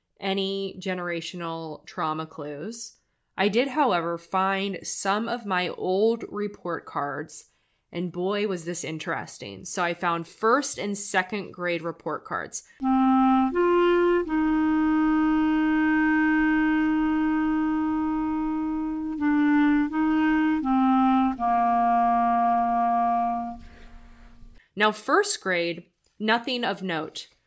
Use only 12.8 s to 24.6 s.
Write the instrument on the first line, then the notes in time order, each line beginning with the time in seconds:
clarinet
12.80 C4
13.52 F4
14.25 D#4
19.18 D4
19.89 D#4
20.61 C4
21.37 A#3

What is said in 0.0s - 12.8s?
any generational trauma clues. I did, however, find some of my old report cards, and boy, was this interesting. So I found first and second grade report cards.